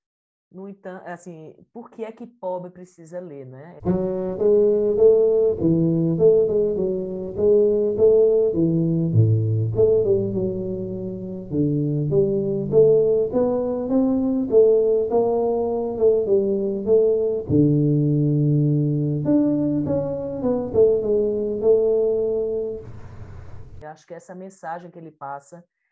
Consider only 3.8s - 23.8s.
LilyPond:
\new Staff \with { instrumentName = "tuba" } { \time 4/4 \tempo 4 = 101 fis4 gis4 a4 e4 | a8 gis8 fis4 gis4 a4 | e4 a,4 a8 g8 fis4~ | fis4 d4 g4 a4 |
b4 c'4 a4 ais4~ | ais8 a8 g4 a4 d4~ | d2 d'4 cis'4 | b8 a8 gis4 a2 | }